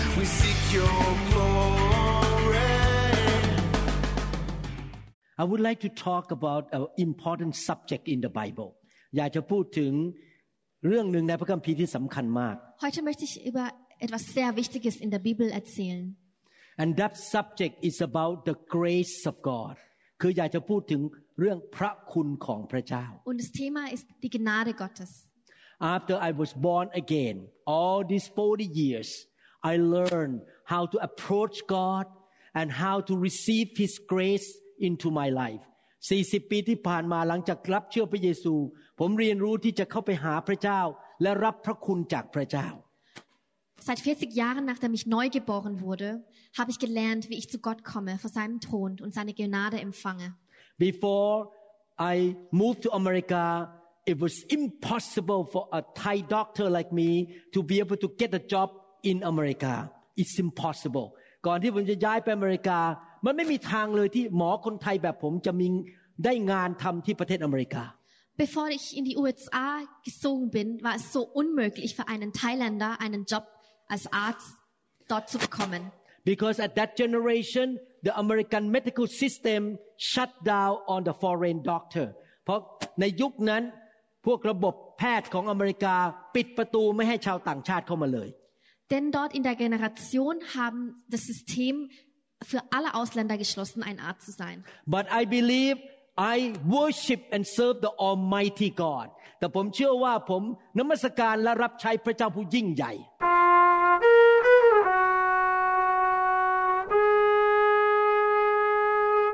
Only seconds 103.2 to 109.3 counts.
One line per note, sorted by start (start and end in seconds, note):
103.21 104.01 F4
104.01 104.42 A#4
104.43 104.61 B4
104.61 104.71 A#4
104.71 104.82 G#4
104.83 106.87 F#4
106.90 109.34 G#4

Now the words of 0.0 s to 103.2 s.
we seek your glory. I would like to talk about an important subject in the Bible อยากจะพูดถึง เรื่องหนึ่งในพระคัมภีร์ที่สำคัญมาก Heute möchte ich über etwas sehr Wichtiges in der Bibel erzählen. and that subject is about the grace of God คืออยากจะพูดถึง เรื่องพระคุณของพระเจ้า Und das Thema ist die Gnade Gottes. After I was born again all these 40 years I learned how to approach God and how to receive His grace into my life 40 ปีที่ผ่านมาหลังจากรับเชื่อพระเยซู ผมเรียนรู้ที่จะเข้าไปหาพระเจ้าและรับพระคุณจากพระเจ้า Seit 40 Jahren, nachdem ich neu geboren wurde, habe ich gelernt, wie ich zu Gott komme, vor seinem Thron und seine Gnade empfange. Before I moved to America, it was impossible for a Thai doctor like me to be able to get a job in America. It's impossible. ก่อนที่ผมจะย้ายไปอเมริกามันไม่มีทางเลยที่หมอคนไทยแบบผมจะมีได้งานทำที่ประเทศอเมริกา Bevor ich in die USA gezogen bin, war es so unmöglich für einen Thailänder, einen Job als Arzt dort zu bekommen. Because at that generation, the American medical system shut down on the foreign doctor. เพราะในยุคนั้นพวกระบบแพทย์ของอเมริกาปิดประตูไม่ให้ชาวต่างชาติเข้ามาเลย Denn dort in der Generation haben das System für alle Ausländer geschlossen, ein Arzt zu sein. But I believe I worship and serve the Almighty God แต่ผมเชื่อว่าผมนมัสการและรับใช้พระเจ้าผู้ยิ่งใหญ่